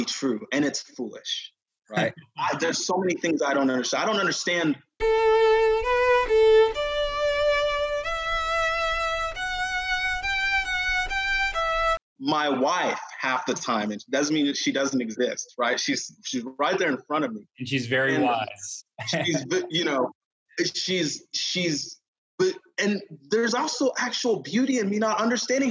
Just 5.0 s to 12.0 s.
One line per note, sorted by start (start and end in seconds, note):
5.00 5.83 A4
5.83 6.26 B4
6.28 6.71 A4
6.74 8.03 D5
8.03 9.34 E5
9.35 10.22 F#5
10.22 10.64 G5
10.64 11.08 F#5
11.09 11.53 G5
11.54 11.97 E5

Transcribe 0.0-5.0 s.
true, and it's foolish, right? I, there's so many things I don't understand. I don't understand